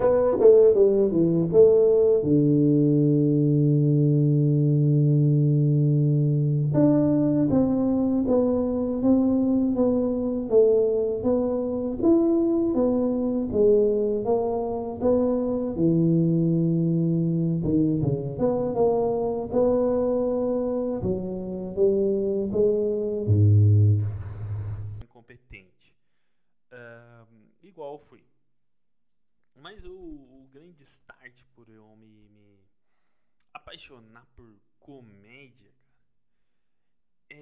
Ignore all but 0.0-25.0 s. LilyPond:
\new Staff \with { instrumentName = "tuba" } { \time 4/4 \tempo 4 = 80 b8 a8 g8 e8 a4 d4~ | d1~ | d4 d'4 c'4 b4 | c'4 b4 a4 b4 |
e'4 b4 gis4 ais4 | b4 e2~ e8 dis8 | cis8 b8 ais4 b2 | fis4 g4 gis4 gis,4 | }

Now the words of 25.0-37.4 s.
incompetente. Igual fui. Mas o, o, grande start por eu me, me apaixonar por comédia, cara,